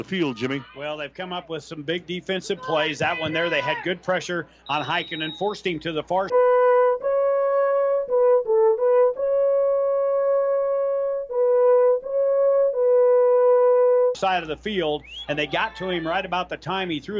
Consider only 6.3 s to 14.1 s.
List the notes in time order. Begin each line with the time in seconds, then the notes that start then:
6.30 B4
7.00 C#5
8.08 B4
8.45 A4
8.78 B4
9.16 C#5
11.29 B4
12.02 C#5
12.73 B4